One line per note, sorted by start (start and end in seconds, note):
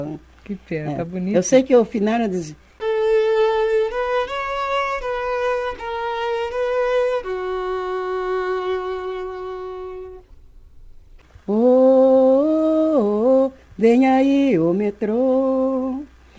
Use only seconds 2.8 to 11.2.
2.80 3.91 A4
3.91 4.27 B4
4.27 5.01 C#5
5.01 5.75 B4
5.79 6.51 A#4
6.51 7.23 B4
7.23 10.19 F#4